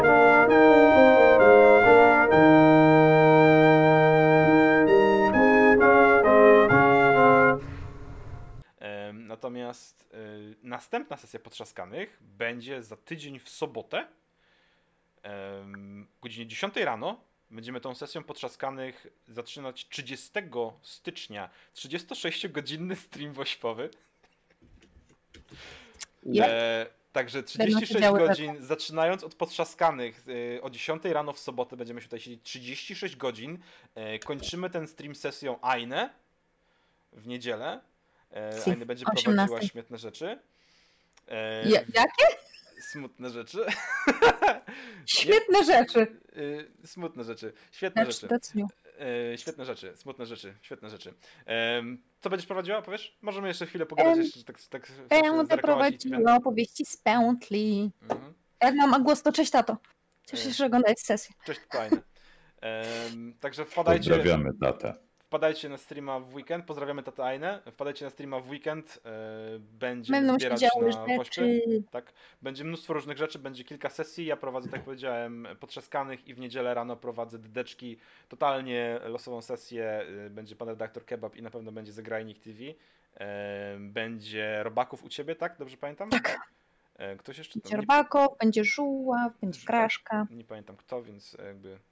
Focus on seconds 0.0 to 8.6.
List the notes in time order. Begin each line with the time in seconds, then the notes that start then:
0.00 A#3 D4 A#4 F5
0.46 D#4 G5
0.69 D4
0.94 C4 C5
1.16 A#3
1.39 G#3 F5
1.83 A#3 D4 A#4
2.27 D#3 D#4 G5
4.43 D#4
4.86 G3 A#5
5.32 C4 G#4 G#5
5.77 C#4 F5
6.23 G#3 C4 D#5
6.68 C#3 C#4 F5
7.13 C4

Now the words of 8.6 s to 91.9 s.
Em, Natomiast y, następna sesja potrzaskanych będzie za tydzień w sobotę godzinie 10 rano. Będziemy tą sesją potrzaskanych zaczynać 30 stycznia. 36-godzinny stream wośpowy. E, także Będą się 36 działy godzin, zaczynając od potrzaskanych, e, o 10 rano w sobotę będziemy się tutaj siedzieć 36 godzin. E, kończymy ten stream sesją Aine w niedzielę. E, Aine będzie 18. prowadziła śmietne rzeczy. E, Ja, jakie? Smutne rzeczy. Świetne rzeczy. Y, Smutne rzeczy. Świetne rzeczy. E, Świetne rzeczy, smutne rzeczy, świetne rzeczy. Co będziesz prowadziła, powiesz? Możemy jeszcze chwilę pogadać, Em, jeszcze tak, tak Będę prowadziła opowieści z pętli. Mhm. Jak mam głos, to cześć tato. Cieszę się, że oglądałeś sesję. Cześć, fajne. Także wpadajcie, Pozdrawiamy tatę. Wpadajcie na streama w weekend, pozdrawiamy Tata Ainę, wpadajcie na streama w weekend, e, będzie Będą się zbierać działy na rzeczy. Tak, będzie mnóstwo różnych rzeczy, będzie kilka sesji. Ja prowadzę, tak powiedziałem, potrzaskanych i w niedzielę rano prowadzę dydeczki. Totalnie losową sesję. y, Będzie pan redaktor Kebab i na pewno będzie Zagrajnik TV. E, Będzie Robaków u ciebie, tak? Dobrze pamiętam? Tak. E, Ktoś jeszcze Będzie Robakow, będzie Żuław, będzie Żuław. Kraszka. nie pamiętam kto, więc jakby.